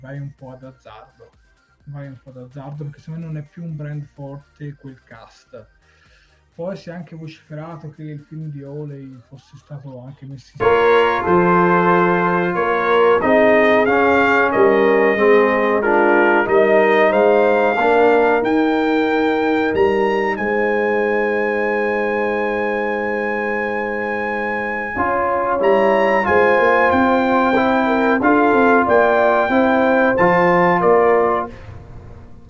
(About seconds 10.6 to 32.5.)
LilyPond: <<
  \new Staff \with { instrumentName = "trumpet" } { \time 4/4 \tempo 4 = 92 cis''4 c''2 cis''4 | dis''4 f''4 dis''2 | ais'4 dis''4 f''2 | g''2 ais''4 gis''4~ |
gis''1~ | gis''2. ais''4 | gis''4 g''2 f''4 | g''2 a''4 d''4 | }
  \new Staff \with { instrumentName = "horn" } { \time 4/4 ais'4 a'2 ais'4 | gis'2 ais'4 gis'4 | f'4 ais'4 c''4 ais'4~ | ais'2. c''4~ |
c''1~ | c''2 cis''2 | c''2~ c''8 ais'8 a'4 | d''4 c''2 ais'4 | }
  \new Staff \with { instrumentName = "trombone" } { \time 4/4 f'1 | dis'4 cis'2 c'4 | d'4 dis'2 d'4 | dis'1~ |
dis'1~ | dis'2 f'4 e'4 | f'2 e'4 f'4~ | f'4 e'4 f'2 | }
  \new Staff \with { instrumentName = "tuba" } { \time 4/4 ais4 f2 ais4 | c'4 cis'4 g4 gis4~ | gis4 g4 gis4 ais4 | dis'2 g4 gis4~ |
gis1~ | gis2 cis'4 g4 | gis8 ais8 c'2 d'8 c'8 | ais4 c'4 f4 ais4 | }
>>